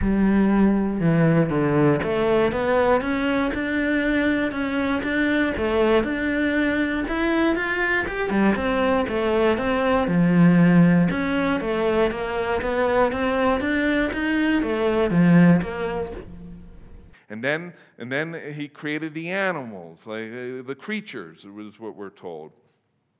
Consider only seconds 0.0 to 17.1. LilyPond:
\new Staff \with { instrumentName = "cello" } { \time 4/4 \tempo 4 = 119 g2 e4 d4 | a4 b4 cis'4 d'4~ | d'4 cis'4 d'4 a4 | d'2 e'4 f'4 |
g'8 g8 c'4 a4 c'4 | f2 cis'4 a4 | ais4 b4 c'4 d'4 | dis'4 a4 f4 ais4 | }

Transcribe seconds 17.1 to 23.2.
And then, and then He created the animals, like uh, the creatures, was what we're told.